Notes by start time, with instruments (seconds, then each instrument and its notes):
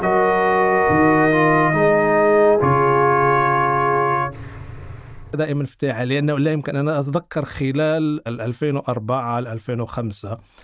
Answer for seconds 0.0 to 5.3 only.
0.00 tuba F#3, trombone F#4, horn A#4, trumpet D#5
0.89 tuba D#3
1.31 trombone F4
1.73 tuba G#3, trombone D#4, horn G#4
2.60 tuba C#3, trombone F4, trumpet C#5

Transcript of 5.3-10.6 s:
دائما افتعال لأنه لا يمكن ان أتذكر خلال 2004 2005